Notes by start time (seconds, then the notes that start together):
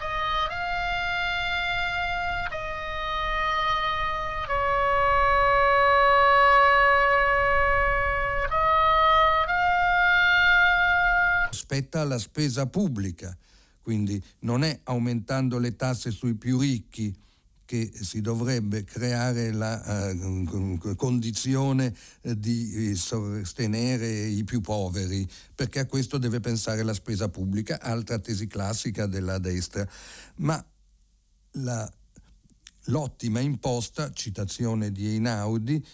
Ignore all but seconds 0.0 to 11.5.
0.00 D#5
0.50 F5
2.51 D#5
4.48 C#5
8.50 D#5
9.47 F5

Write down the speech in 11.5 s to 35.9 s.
spetta alla spesa pubblica, quindi non è aumentando le tasse sui più ricchi che si dovrebbe creare la uh, condizione di sostenere i più poveri, perché a questo deve pensare la spesa pubblica, altra tesi classica della destra. Ma la, l'ottima imposta, citazione di Einaudi,